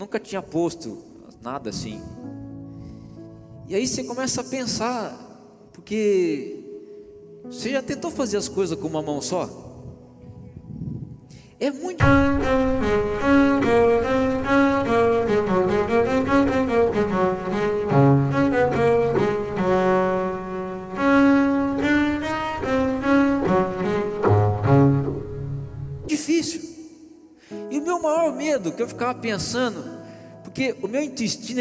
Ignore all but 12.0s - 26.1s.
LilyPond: \new Staff \with { instrumentName = "double bass" } { \time 4/4 \tempo 4 = 147 cis'4 c'4 gis4 cis'4 | ais4 c'4 cis'4 ais4 | gis8 fis8 gis8 ais8 c'8 cis'8 c'8 ais8 | gis8 fis4 gis4 cis4 cis'8 |
b8 ais4 gis4 fis4.~ | fis2 cis'2 | d'4 dis'4 c'4 cis'4 | fis4 gis4 gis,4 cis4 | }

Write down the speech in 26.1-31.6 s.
difícil. E o meu maior medo que eu ficava pensando, porque o meu intestino